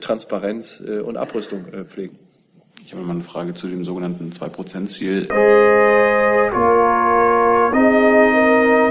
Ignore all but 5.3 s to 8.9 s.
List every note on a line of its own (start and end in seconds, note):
5.30 6.52 G#3
5.30 6.52 G#4
5.30 6.51 C5
5.30 6.50 D#5
6.52 7.72 A#3
6.52 7.72 F4
6.52 7.73 A#4
6.52 7.73 C#5
7.72 8.91 C4
7.72 8.91 D#4
7.72 8.33 G#4
7.72 8.91 D#5
8.33 8.91 A#4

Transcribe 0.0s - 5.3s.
Transparenz und Abrüstung pflegen. Ich habe mal eine Frage zu dem sogenannten 2-Prozent-Ziel.